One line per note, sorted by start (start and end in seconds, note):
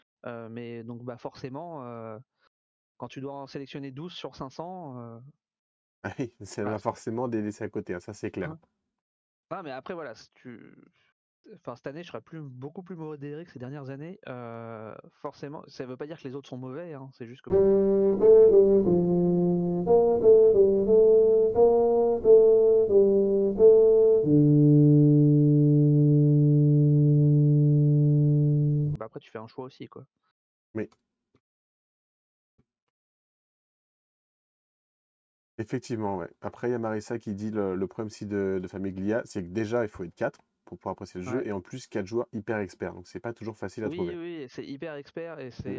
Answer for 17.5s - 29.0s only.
17.50 18.17 G3
18.20 18.51 A3
18.51 18.85 G3
18.85 19.86 F3
19.86 20.20 A#3
20.22 20.53 A3
20.53 20.86 G3
20.86 21.54 A3
21.54 22.22 A#3
22.23 22.88 A3
22.88 23.55 G3
23.57 24.23 A3
24.23 28.95 D3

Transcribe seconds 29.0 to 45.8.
bah après tu fais un choix aussi quoi. Effectivement, ouais. Après, il y a Marissa qui dit le, le problème si de, de Famiglia, c'est que déjà, il faut être 4 pour pouvoir apprécier le jeu, Ouais. et en plus 4 joueurs hyper experts. Donc, c'est pas toujours facile à Oui, trouver. oui, c'est hyper expert et c'est.